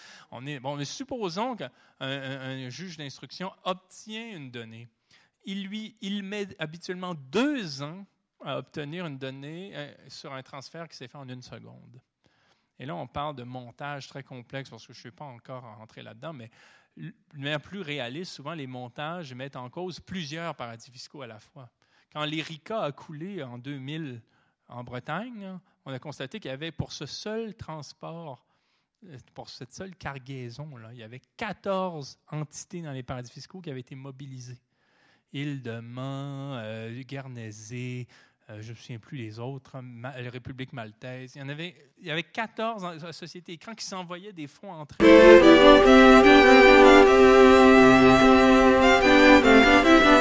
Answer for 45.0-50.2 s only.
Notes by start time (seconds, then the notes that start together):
45.00 A3 E4 A4 C5
45.21 F4
45.38 B3 E4 G4 D5
45.60 D4
45.83 C4 E5
46.23 B3 D4 G5
46.44 C4
46.65 D4
46.84 F5
47.06 C4 E5
47.79 C3
48.22 C4
48.81 F5
49.01 B3 D4 G5
49.42 A3 C4 F5
49.64 B3 D4
49.82 C4 E4 E5
50.03 B3 D4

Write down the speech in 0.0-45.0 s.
on est, bon, mais supposons qu'un un, juge d'instruction obtient une donnée. Il, lui, il met habituellement deux ans à obtenir une donnée euh, sur un transfert qui s'est fait en une seconde. Et là, on parle de montage très complexe, parce que je ne suis pas encore rentré là-dedans, mais de manière plus réaliste, souvent les montages mettent en cause plusieurs paradis fiscaux à la fois. Quand l'Erika a coulé en 2000 en Bretagne, on a constaté qu'il y avait pour ce seul transport, euh, pour cette seule cargaison-là, il y avait 14 entités dans les paradis fiscaux qui avaient été mobilisées. Île de Man, euh, Guernesey, euh, je ne me souviens plus les autres, hein, la République maltaise. Il y, en avait, il y avait 14 sociétés écrans qui s'envoyaient des fonds entre